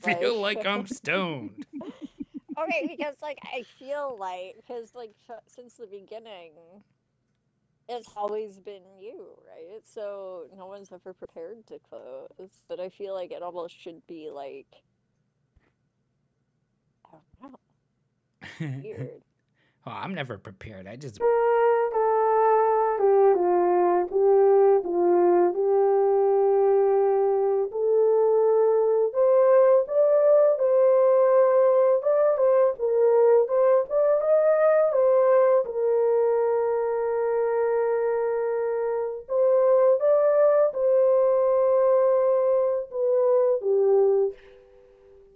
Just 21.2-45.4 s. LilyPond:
\new Staff \with { instrumentName = "horn" } { \time 4/4 \tempo 4 = 83 ais'4 a'4. g'8 f'4 | g'4 f'4 g'2~ | g'4 a'2 c''4 | d''4 c''2 d''8 c''8 |
ais'4 c''8 d''8 dis''4 c''4 | ais'1~ | ais'4 c''4 d''4 c''4~ | c''2 b'4 g'4 | }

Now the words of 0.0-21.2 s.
feel like- like I'm stoned. okay, because like I feel like because like since the beginning, it's always been you, right? So no one's ever prepared to close. But I feel like it almost should be like I don't know, weird. Oh, I'm never prepared. I just